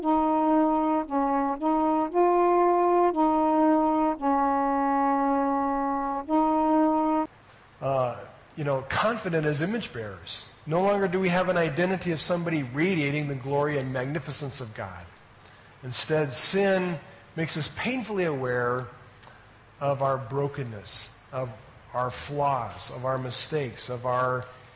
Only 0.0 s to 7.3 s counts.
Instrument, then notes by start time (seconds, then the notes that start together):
saxophone
0.00 D#4
1.05 C#4
1.57 D#4
2.09 F4
3.12 D#4
4.16 C#4
6.24 D#4